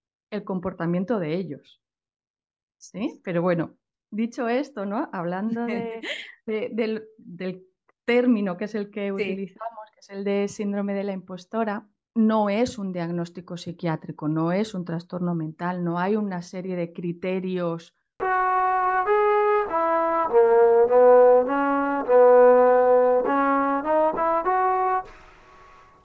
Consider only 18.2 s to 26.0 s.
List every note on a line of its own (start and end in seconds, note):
18.20 19.06 F#4
19.06 19.65 G#4
19.69 20.29 E4
20.29 20.87 A#3
20.87 21.46 B3
21.46 22.05 C#4
22.05 23.24 B3
23.26 23.83 C#4
23.83 24.13 D#4
24.16 24.45 E4
24.45 25.04 F#4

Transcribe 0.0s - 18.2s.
el comportamiento de ellos. ¿Sí? Pero bueno, dicho esto, ¿no? Hablando del, término que es el que utilizamos, que es el de síndrome de la impostora, no es un diagnóstico psiquiátrico, no es un trastorno mental, no hay una serie de criterios